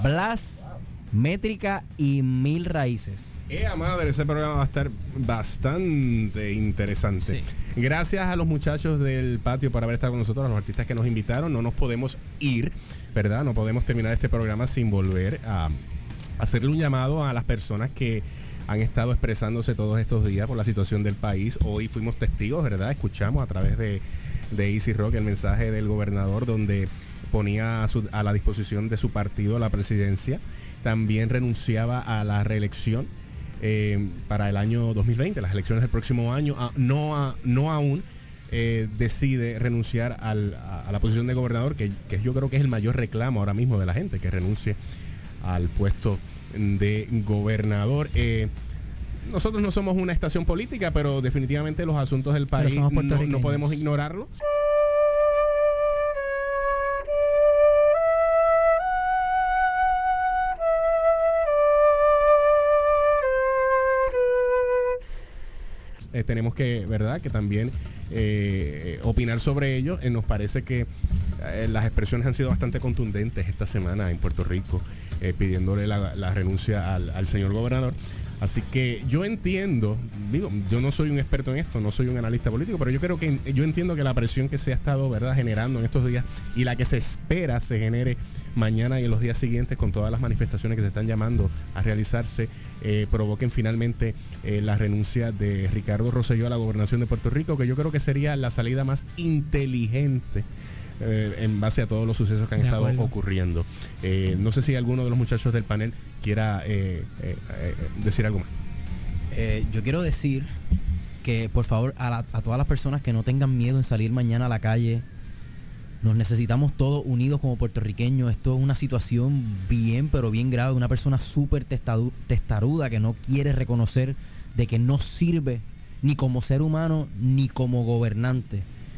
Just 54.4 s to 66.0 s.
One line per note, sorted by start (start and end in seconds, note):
54.40 56.14 D5
56.14 57.02 C#5
57.06 57.93 D5
57.93 58.78 E5
58.78 60.55 F#5
60.57 61.45 E5
61.45 63.22 D5
63.22 64.10 C5
64.12 65.00 B4